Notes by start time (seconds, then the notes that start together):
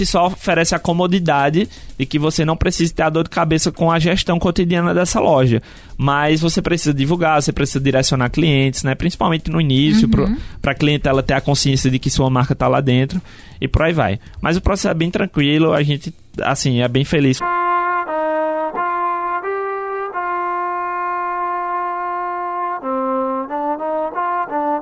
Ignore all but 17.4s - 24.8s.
17.40 F4
18.06 D#4
18.75 F4
19.43 G4
20.13 F4
22.81 C4
23.48 D4
23.78 D#4
24.14 F4
24.49 D4